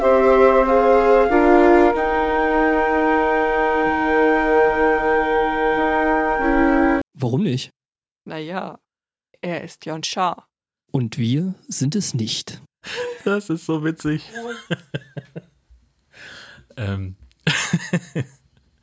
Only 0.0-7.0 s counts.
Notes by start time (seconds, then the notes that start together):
0.00 C4 G4 C5 E5
0.66 G#4 F5
1.29 D4 F4 A#4
1.94 D#4 G5
3.85 D#3
5.75 D#4
6.38 C#4 E4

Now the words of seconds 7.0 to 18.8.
Warum nicht? Naja, er ist Jörn Schaar. Und wir sind es nicht. Das ist so witzig. ähm.